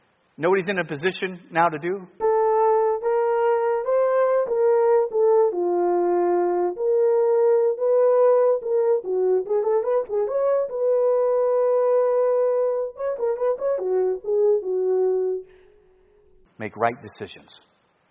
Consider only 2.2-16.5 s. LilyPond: \new Staff \with { instrumentName = "horn" } { \time 4/4 \tempo 4 = 145 a'2 ais'2 | c''4. ais'4. a'4 | f'2. ais'4~ | ais'4. b'2 ais'8~ |
ais'8 fis'4 gis'8 a'8 b'8 gis'8 cis''8~ | cis''8 b'2.~ b'8~ | b'2 cis''8 ais'8 b'8 cis''8 | fis'4 gis'4 fis'2 | }